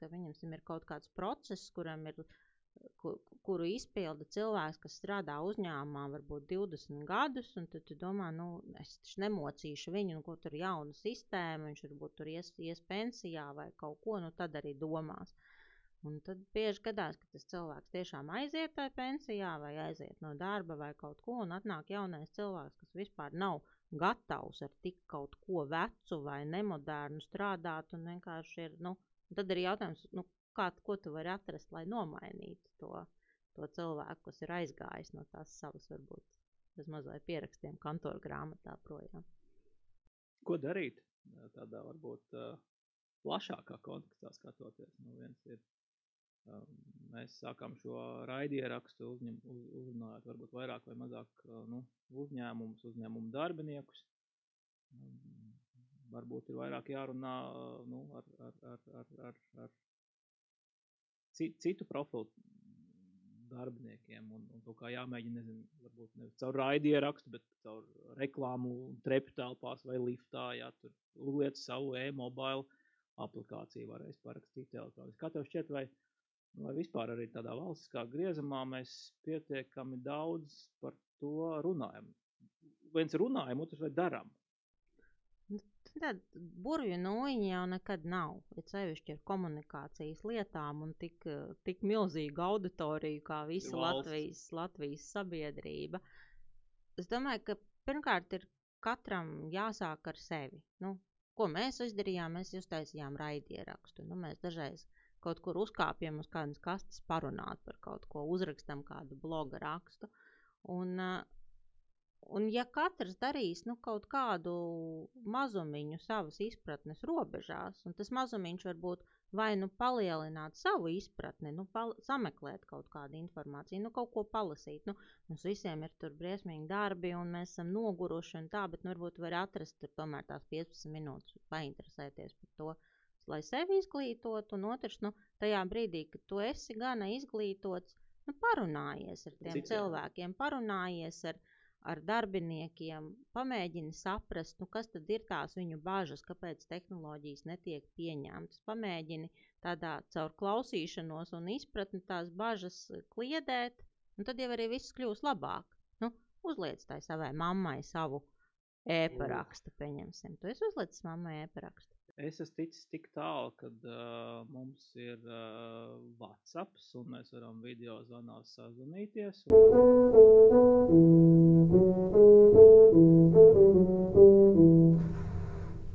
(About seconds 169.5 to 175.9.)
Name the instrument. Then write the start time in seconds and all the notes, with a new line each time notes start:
tuba
169.50 A3
169.71 B3
170.12 A3
170.50 B3
170.88 E3
171.71 F#3
172.12 G#3
172.54 A3
172.91 E3
173.33 A3
173.54 G3
173.73 F#3
174.15 G3
174.54 E3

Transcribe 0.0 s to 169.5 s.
ka viņam ir kaut kāds process, kuram ir kuru izpilda cilvēks, kas strādā uzņēmumā, varbūt 20 gadus, un tad tu domā, nu, es taču nemocīšu viņu, nu, ko tur jauna sistēma, viņš varbūt tur ies, ies pensijā vai kaut ko, nu, tad arī domās. Un tad bieži gadās, ka tas cilvēks tiešām aiziet tajā pensijā vai aiziet no darba vai kaut ko, un atnāk jaunais cilvēks, kas vispār nav gatavs ar tik kaut ko vecu vai nemodernu strādāt, un vienkārši ir, nu, tad arī jautājums, nu, kā, ko tu vari atrast, lai nomainītu to, to cilvēku, kas ir aizgājis no tās savas, varbūt, bez mazliet pierakstiem kantoru grāmatā projām. Ko darīt? Tādā varbūt plašākā kontekstā skatoties. Nu, viens ir, mēs sākām šo raidierakstu uzņem, uz, uzrunājot varbūt vairāk vai mazāk nu, uzņēmumus, uzņēmumu darbiniekus. Varbūt ir vairāk jārunā nu, ar, ar, ar, ar, ar, ar citu profilu darbiniekiem. Un, un to kā jāmēģina, nezinu, varbūt nevis caur raidierakstu, bet caur reklāmu, trepu telpās vai liftā, ja tur uzliec savu e-mobile aplikāciju, varēs parakstīt elektroniski. Kā tev šķiet, vai, vai vispār arī tādā valstiskā griezumā mēs pietiekami daudz par to runājam? Viens runājam, otrs vai darām? Tāda burvju nūjiņa jau nekad nav. Ir sevišķi ar komunikācijas lietām un tik, tik milzīgu auditoriju kā visa Latvijas, Latvijas sabiedrība. Es domāju, ka pirmkārt ir katram jāsāk ar sevi. Nu, ko mēs izdarījām? Mēs uztaisījām raidierakstu. Nu, mēs dažreiz kaut kur uzkāpjam uz kādas kastes parunāt par kaut ko, uzrakstam kādu bloga rakstu. Un, uh, Un, ja katrs darīs nu, kaut kādu mazumiņu savas izpratnes robežās, un tas mazumiņš var būt vai nu palielināt savu izpratni, nu, pal sameklēt kaut kādu informāciju, nu, kaut ko palasīt. Nu, mums visiem ir tur briesmīgi darbi, un mēs esam noguruši un tā, bet nu, varbūt var atrast tur tomēr tās 15 minūtes, painteresēties par to, lai sevi izglītotu, un otrs, nu, tajā brīdī, kad tu esi gana izglītots, nu, parunājies ar tiem Cik, cilvēkiem, parunājies ar viņiem ar darbiniekiem, pamēģini saprast, nu, kas tad ir tās viņu bažas, kāpēc tehnoloģijas netiek pieņemtas. Pamēģini tādā caur klausīšanos un izpratni tās bažas kliedēt, un tad jau arī viss kļūs labāk. Nu, uzliec tai savai mammai savu e-parakstu, pieņemsim. Tu esi uzlicis mammai e-parakstu. Es esmu ticis tik tālu, ka uh, mums ir uh, WhatsApp, un mēs varam video zvanās sazvanīties.